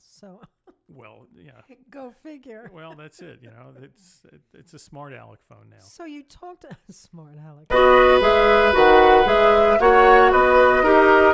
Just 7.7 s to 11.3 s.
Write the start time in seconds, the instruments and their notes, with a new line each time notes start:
7.70 bassoon B3, clarinet F#4, oboe B4, flute D#5
8.20 bassoon G#3, clarinet G#4, flute E5
8.72 bassoon D#3, clarinet F#4, flute F#5
9.24 bassoon G#3, clarinet G#4, flute E5
9.79 bassoon A#3, clarinet F#4, oboe C#5, flute F#5
10.31 bassoon B3, oboe B4, flute D#5
10.82 bassoon D#4, clarinet G4, oboe A#4